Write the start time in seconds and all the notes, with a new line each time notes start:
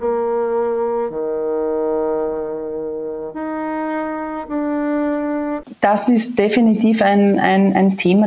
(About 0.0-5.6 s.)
0.00 A#3
1.10 D#3
3.33 D#4
4.48 D4